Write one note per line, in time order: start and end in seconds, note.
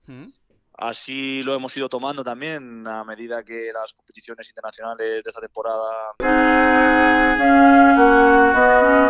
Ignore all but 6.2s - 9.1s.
6.20 7.35 C4
6.20 7.37 D#4
6.20 7.94 G#4
6.20 7.37 F#5
7.37 7.95 C#4
7.37 8.54 C#4
7.37 7.95 F5
7.95 8.53 A#3
7.95 9.09 F#4
7.95 8.53 F#5
8.53 9.09 B3
8.53 8.81 B3
8.53 9.09 D#5
8.81 9.09 C#4